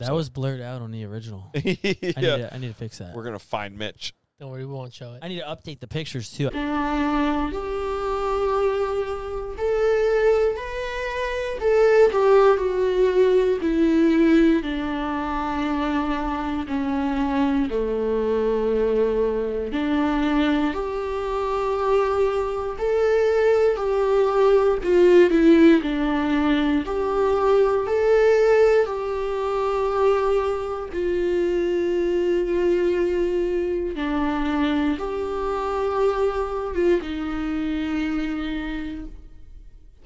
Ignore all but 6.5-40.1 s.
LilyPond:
\new Staff \with { instrumentName = "viola" } { \time 4/4 \tempo 4 = 59 d'4 g'2 a'4 | b'4 a'8 g'8 fis'4 e'4 | d'2 cis'4 a4~ | a4 d'4 g'2 |
a'4 g'4 f'8 e'8 d'4 | g'4 a'4 g'2 | f'2. d'4 | g'4.~ g'16 f'16 dis'2 | }